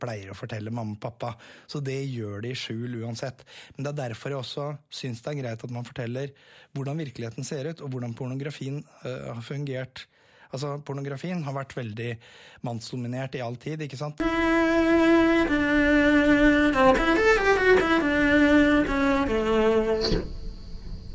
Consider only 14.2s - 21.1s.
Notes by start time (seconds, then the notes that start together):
14.20 E4
15.48 D4
16.73 C4
16.98 E4
17.16 A4
17.37 G4
17.57 F#4
17.80 E4
18.00 D4
18.87 C#4
19.27 A3